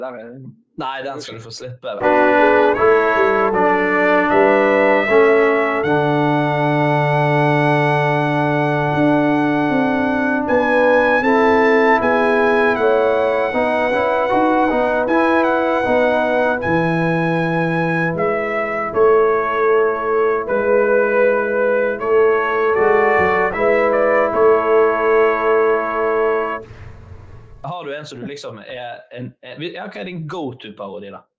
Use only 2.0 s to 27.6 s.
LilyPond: <<
  \new Staff \with { instrumentName = "trumpet" } { \time 4/4 \tempo 4 = 78 b'4 cis''4 d''4 e''4~ | e''4 fis''2.~ | fis''2. gis''4 | a''4 gis''4 fis''2~ |
fis''4 gis''8 fis''4. gis''4~ | gis''4 e''4 cis''2 | b'2 cis''4 d''4 | e''8 d''8 cis''2. | }
  \new Staff \with { instrumentName = "horn" } { \time 4/4 fis'8 gis'8 a'2 b'4 | a'1~ | a'2. b'4 | a'4 gis'4 cis''4 b'4~ |
b'1~ | b'2 a'2 | b'2 a'2 | b'4 a'2. | }
  \new Staff \with { instrumentName = "trombone" } { \time 4/4 d'4 e'4 d'2 | cis'4 d'2.~ | d'1 | e'2. dis'8 e'8 |
fis'8 dis'8 e'4 dis'4 e'4~ | e'1~ | e'2. fis'4 | e'1 | }
  \new Staff \with { instrumentName = "tuba" } { \time 4/4 b4 a8 g8 fis4 g4 | a4 d2.~ | d4 d'4 c'4 b4 | c'4 b4 a4 b8 cis'8 |
dis'8 b8 e'4 b4 e4~ | e4 gis4 a2 | gis2 a4 gis8 fis8 | gis4 a2. | }
>>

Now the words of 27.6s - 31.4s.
Har du en som du liksom er en, en ja, Hva er din go to-parodi, da?